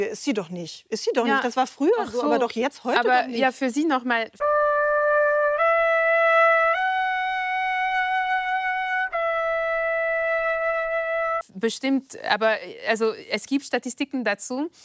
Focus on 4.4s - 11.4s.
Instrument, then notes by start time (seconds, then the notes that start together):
trumpet
4.40 D5
5.58 E5
6.74 F#5
9.12 E5